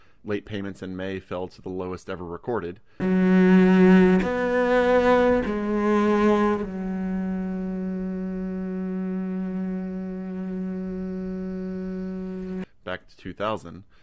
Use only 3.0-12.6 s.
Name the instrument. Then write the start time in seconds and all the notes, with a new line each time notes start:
cello
3.00 F#3
4.22 B3
5.45 G#3
6.63 F#3